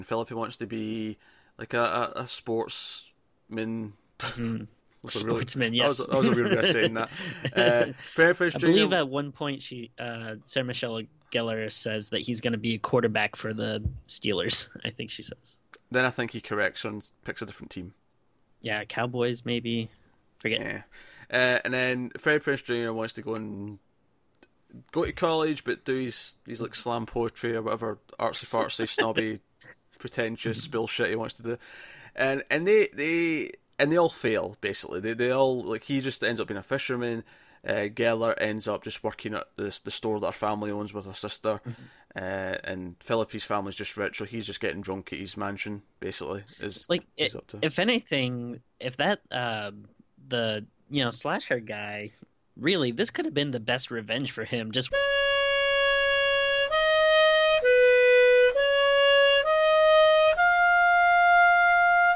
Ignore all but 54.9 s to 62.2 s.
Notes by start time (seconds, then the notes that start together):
54.92 C#5
56.70 D#5
57.61 B4
58.54 C#5
59.44 D#5
60.35 F5